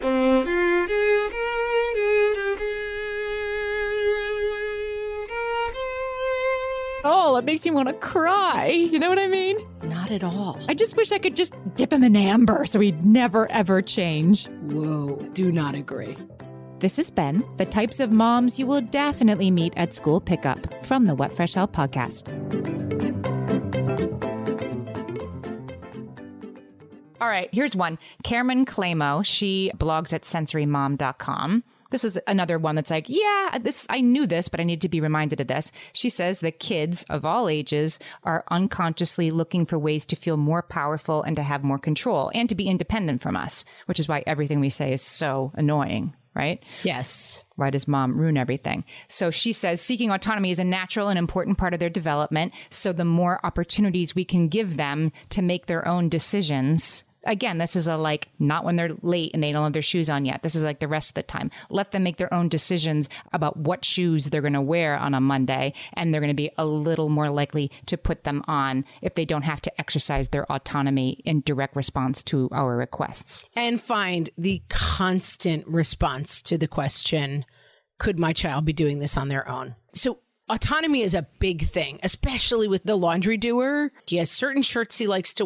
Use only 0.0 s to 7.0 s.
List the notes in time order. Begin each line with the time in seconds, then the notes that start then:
0.02 C4
0.45 F4
0.87 G#4
1.31 A#4
1.94 G#4
2.34 G4
2.58 G#4
5.28 A#4
5.73 C5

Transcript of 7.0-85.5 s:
all. It makes me want to cry. You know what I mean? not at all. I just wish I could just dip him in amber so he'd never ever change. Whoa, do not agree. This has been the types of moms you will definitely meet at school pickup from the What Fresh Hell podcast. All right, here's one. Cameron Clamo, she blogs at sensorymom.com. This is another one that's like, yeah, this I knew this, but I need to be reminded of this. She says that kids of all ages are unconsciously looking for ways to feel more powerful and to have more control and to be independent from us, which is why everything we say is so annoying. right? Yes. Why does mom ruin everything? So she says seeking autonomy is a natural and important part of their development. So the more opportunities we can give them to make their own decisions. Again, this is a like not when they're late and they don't have their shoes on yet. This is like the rest of the time. Let them make their own decisions about what shoes they're going to wear on a Monday. And they're going to be a little more likely to put them on if they don't have to exercise their autonomy in direct response to our requests. And find the constant response to the question, could my child be doing this on their own? So autonomy is a big thing, especially with the laundry doer. He has certain shirts he likes to